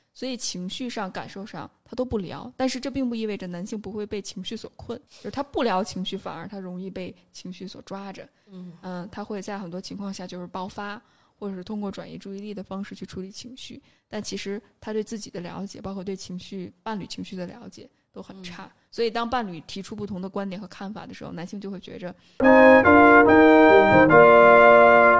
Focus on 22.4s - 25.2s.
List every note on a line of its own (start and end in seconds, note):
22.40 22.81 C4
22.40 22.84 D#4
22.40 22.83 C5
22.40 22.83 G#5
22.83 23.26 D4
22.83 23.25 F4
22.83 23.87 A#4
22.83 23.25 F5
23.25 24.07 D#4
23.25 23.68 D#4
23.25 24.08 G5
23.68 23.89 G3
23.90 24.09 D#3
23.90 24.09 C5
24.08 25.19 A#3
24.08 25.19 F4
24.08 25.19 D5
24.08 25.19 F5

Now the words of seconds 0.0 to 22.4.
所以情绪上、感受上他都不聊。但是这并不意味着男性不会被情绪所困，就是他不聊情绪，反而他容易被情绪所抓着。嗯他会在很多情况下就是爆发，或者是通过转移注意力的方式去处理情绪。但其实他对自己的了解，包括对情绪、伴侣情绪的了解都很差。所以当伴侣提出不同的观点和看法的时候，男性就会觉着